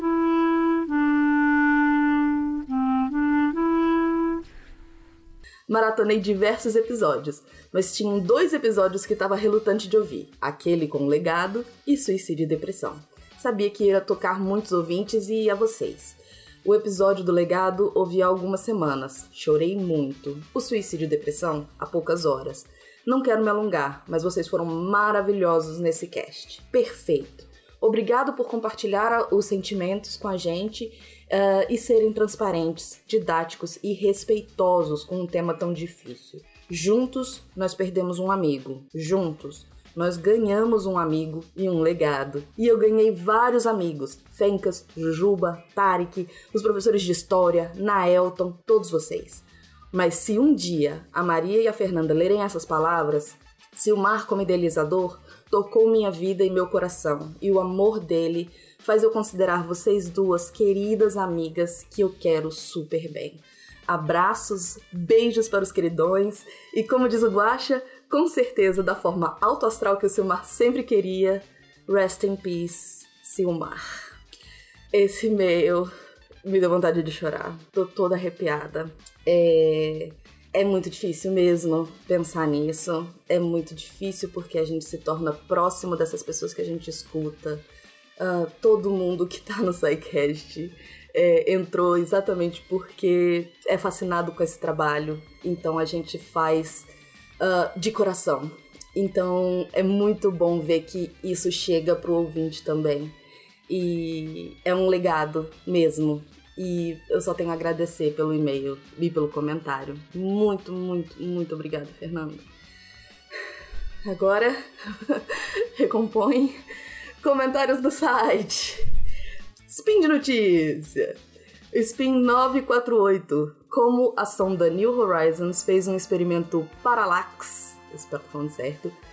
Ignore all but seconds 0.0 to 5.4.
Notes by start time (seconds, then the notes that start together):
0.00 E4
0.86 D4
2.67 C4
3.09 D4
3.53 E4